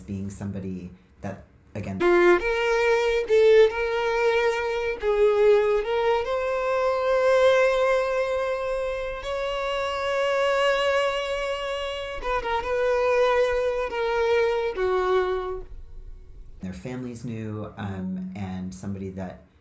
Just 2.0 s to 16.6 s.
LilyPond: \new Staff \with { instrumentName = "violin" } { \time 4/4 \tempo 4 = 141 f'4 ais'2 a'4 | ais'2. gis'4~ | gis'4 ais'4 c''2~ | c''1~ |
c''4 cis''2.~ | cis''1 | b'8 ais'8 b'2. | ais'2 fis'2 | }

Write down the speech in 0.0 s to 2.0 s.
being somebody that, again,